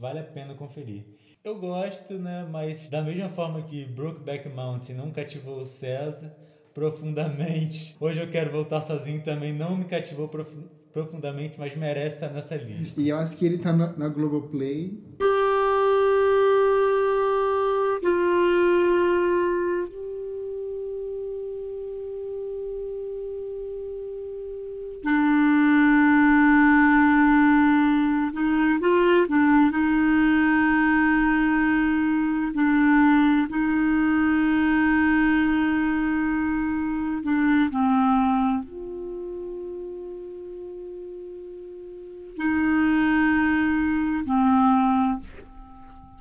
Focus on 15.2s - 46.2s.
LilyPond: \new Staff \with { instrumentName = "clarinet" } { \time 4/4 \tempo 4 = 64 g'2. f'4~ | f'4 g'2.~ | g'2~ g'8 d'4.~ | d'2 dis'8 f'8 d'8 dis'8~ |
dis'2~ dis'8 d'4 dis'8~ | dis'2.~ dis'8 d'8 | c'4 f'2.~ | f'4 dis'2 c'4 | }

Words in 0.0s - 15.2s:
Vale a pena conferir. Eu gosto, né? Mas da mesma forma que Brokeback Mountain não cativou o César profundamente. Hoje eu quero voltar sozinho também. Não me cativou prof profundamente, mas merece estar nessa lista. E eu acho que ele tá na, na Globoplay